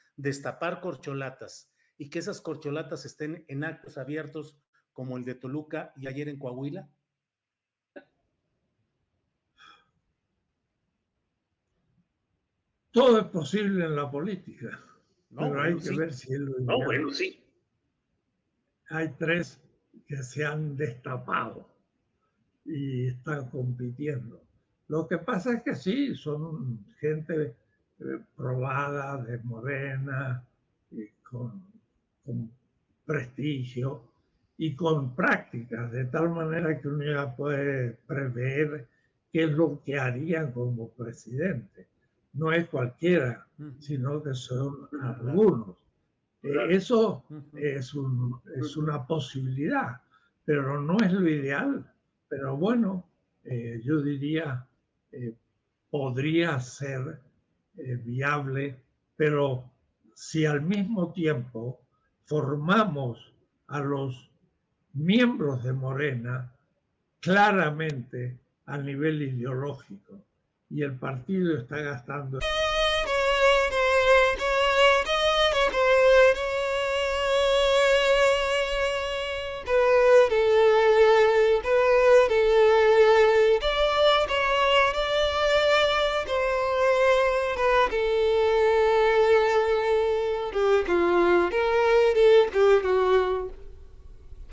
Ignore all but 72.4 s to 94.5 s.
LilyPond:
\new Staff \with { instrumentName = "violin" } { \time 4/4 \tempo 4 = 91 dis''4 cis''4 c''4 cis''4 | dis''8. cis''16 c''4 cis''2~ | cis''2. b'4 | a'2 b'4 a'4~ |
a'4 d''4 cis''4 d''4~ | d''4 c''2 b'8 a'8~ | a'2.~ a'8 g'8 | f'4 ais'4 a'8 g'8 fis'4 | }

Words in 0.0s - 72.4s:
destapar corcholatas y que esas corcholatas estén en actos abiertos como el de Toluca y ayer en Coahuila? Todo es posible en la política, pero hay que ver si es lo No, bueno, sí. Hay tres que se han destapado y están compitiendo. Lo que pasa es que sí, son gente eh, probada, de morena, y con, con prestigio y con prácticas, de tal manera que uno ya puede prever qué es lo que harían como presidente. No es cualquiera, sino que son algunos. Eh, eso es, una posibilidad, pero no es lo ideal. Pero bueno, eh, yo diría, eh, podría ser viable, pero si al mismo tiempo formamos a los miembros de Morena claramente a nivel ideológico, y el partido está gastando